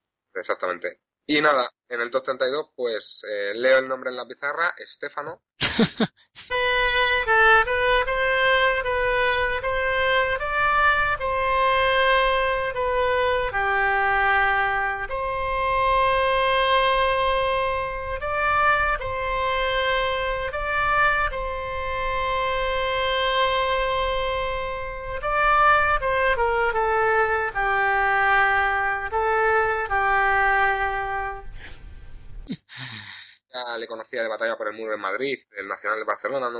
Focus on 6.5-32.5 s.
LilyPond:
\new Staff \with { instrumentName = "oboe" } { \time 4/4 \tempo 4 = 77 b'4 a'8 b'8 c''4 b'4 | c''4 d''4 c''2 | b'4 g'2 c''4~ | c''2. d''4 |
c''2 d''4 c''4~ | c''1 | d''4 c''8 ais'8 a'4 g'4~ | g'4 a'4 g'2 | }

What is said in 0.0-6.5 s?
exactamente. Y nada, en el top 32, pues eh, leo el nombre en la pizarra, Estefano.